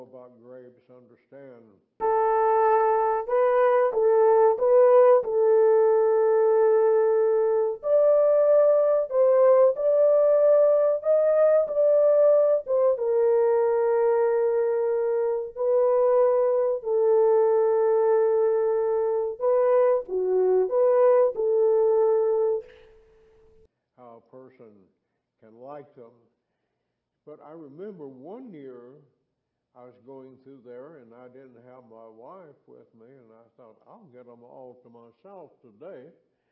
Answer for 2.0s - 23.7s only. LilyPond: \new Staff \with { instrumentName = "horn" } { \time 4/4 \tempo 4 = 93 a'2 b'4 a'4 | b'4 a'2.~ | a'4 d''2 c''4 | d''2 dis''4 d''4~ |
d''8 c''8 ais'2.~ | ais'4 b'2 a'4~ | a'2. b'4 | fis'4 b'4 a'2 | }